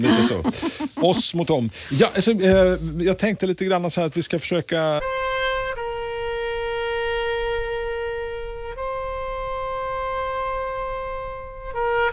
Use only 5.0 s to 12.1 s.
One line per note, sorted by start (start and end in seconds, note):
5.00 5.75 C5
5.76 8.76 A#4
8.76 11.73 C5
11.73 12.11 A#4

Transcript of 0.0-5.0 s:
Lite så. Oss mot dem. Ja, alltså, eh, jag tänkte lite grann så här att vi ska försöka